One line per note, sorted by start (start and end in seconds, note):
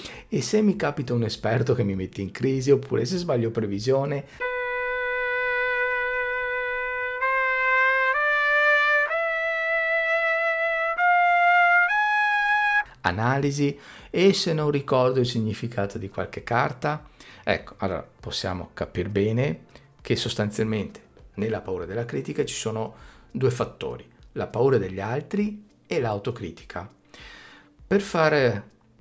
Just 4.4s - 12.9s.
4.40 7.20 B4
7.20 8.13 C5
8.13 9.07 D5
9.09 10.96 E5
10.97 11.88 F5
11.88 12.82 G#5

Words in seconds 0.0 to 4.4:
e se mi capita un esperto che mi mette in crisi, oppure se sbaglio previsione,